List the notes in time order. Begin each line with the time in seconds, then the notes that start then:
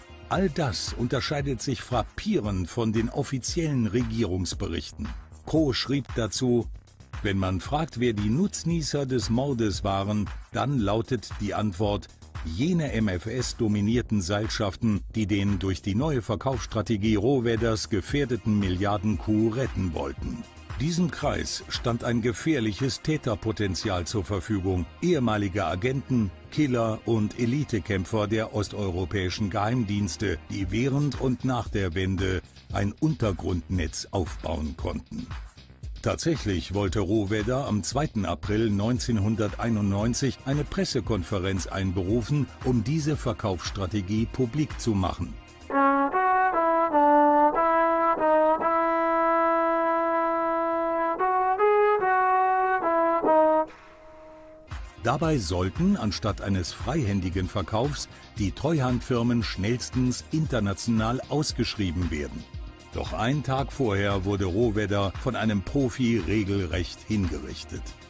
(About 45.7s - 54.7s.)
45.70 C#4
46.12 F#4
46.53 E4
46.91 D4
47.55 E4
48.18 D#4
48.61 E4
51.18 F#4
51.58 G#4
52.00 F#4
52.82 E4
53.25 D#4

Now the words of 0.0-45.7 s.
All das unterscheidet sich frappierend von den offiziellen Regierungsberichten. Kroh schrieb dazu, wenn man fragt, wer die Nutznießer des Mordes waren, dann lautet die Antwort jene MFS-dominierten Seilschaften, die den durch die neue Verkaufsstrategie Rohwedders gefährdeten Milliarden-Coup retten wollten. Diesem Kreis stand ein gefährliches Täterpotenzial zur Verfügung. Ehemalige Agenten, Killer und Elitekämpfer der osteuropäischen Geheimdienste, die während und nach der Wende ein Untergrundnetz aufbauen konnten. Tatsächlich wollte Rohwedder am 2. April 1991 eine Pressekonferenz einberufen, um diese Verkaufsstrategie publik zu machen.